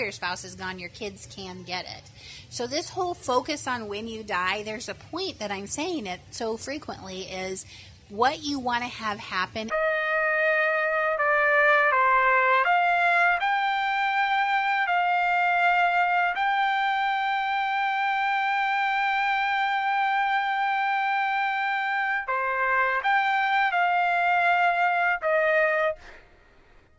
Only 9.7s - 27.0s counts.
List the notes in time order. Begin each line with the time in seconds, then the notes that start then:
9.70 D#5
11.17 D5
11.91 C5
12.64 F5
13.40 G5
14.86 F5
16.35 G5
22.27 C5
23.03 G5
23.71 F5
25.22 D#5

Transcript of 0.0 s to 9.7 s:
your spouse is gone, your kids can get it. So, this whole focus on when you die, there's a point that I'm saying it so frequently is what you want to have happen